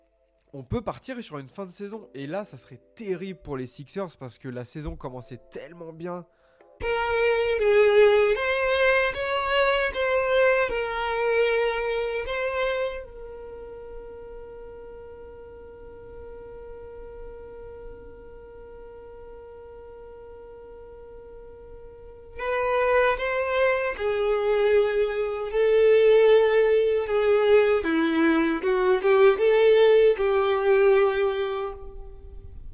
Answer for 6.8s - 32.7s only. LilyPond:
\new Staff \with { instrumentName = "violin" } { \time 4/4 \tempo 4 = 77 ais'4 gis'4 c''4 cis''4 | c''4 ais'2 c''4 | ais'1~ | ais'1~ |
ais'1 | b'4 c''4 gis'2 | a'2 gis'4 e'4 | fis'8 g'8 a'4 g'2 | }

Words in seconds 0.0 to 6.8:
on peut partir sur une fin de saison. Et là, ça serait terrible pour les Sixers parce que la saison commençait tellement bien.